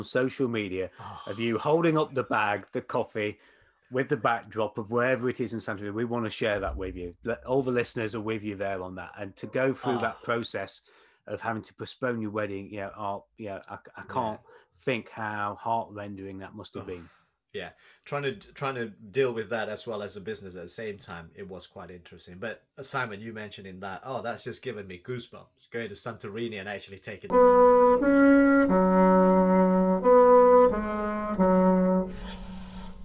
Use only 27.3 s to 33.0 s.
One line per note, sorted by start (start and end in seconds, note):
27.30 27.97 B3
28.00 28.67 C#4
28.68 30.01 F#3
30.01 30.69 B3
30.70 31.37 G#3
31.37 32.04 F#3